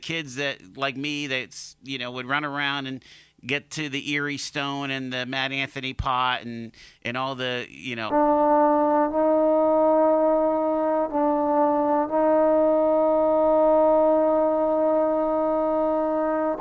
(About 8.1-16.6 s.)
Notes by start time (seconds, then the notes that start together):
8.10 D4
9.09 D#4
11.09 D4
12.08 D#4